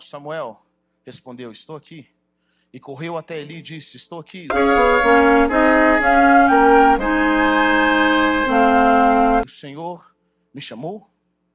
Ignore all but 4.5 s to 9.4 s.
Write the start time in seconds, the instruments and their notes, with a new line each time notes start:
4.50 bassoon C#4, clarinet G#4, oboe C#5, flute F5
4.75 bassoon B3
5.03 bassoon A#3, clarinet C#4
5.48 bassoon C4, clarinet D#4, oboe G#4, flute D#5
5.99 bassoon C#4, clarinet C#4, flute F5
6.48 bassoon A#3, oboe A#4, flute G5
6.97 bassoon G#3, clarinet D#4, oboe C5, flute G#5
8.44 bassoon A3, clarinet C4, flute F5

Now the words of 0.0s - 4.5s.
Samuel respondeu: Estou aqui. E correu até Eli e disse: Estou aqui.